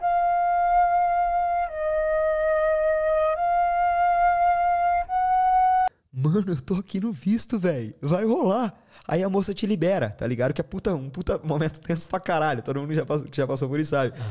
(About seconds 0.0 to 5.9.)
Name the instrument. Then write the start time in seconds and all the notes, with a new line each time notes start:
flute
0.00 F5
1.68 D#5
3.35 F5
5.06 F#5